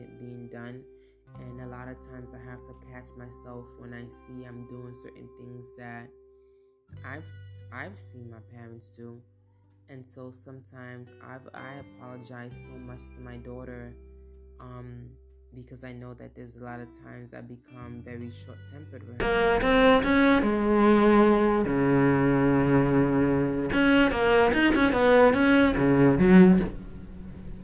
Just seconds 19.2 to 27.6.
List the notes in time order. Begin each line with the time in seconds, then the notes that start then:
19.20 A#3
19.61 C4
20.03 C#4
20.42 G#3
21.64 C#3
23.73 C#4
24.11 A#3
24.53 D#4
24.75 C#4
24.92 B3
25.33 C#4
25.77 C#3
26.18 F#3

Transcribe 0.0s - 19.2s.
it being done. And a lot of times I have to catch myself when I see I'm doing certain things that I've I've seen my parents do. And so sometimes I've I apologize so much to my daughter um, because I know that there's a lot of times I become very short tempered with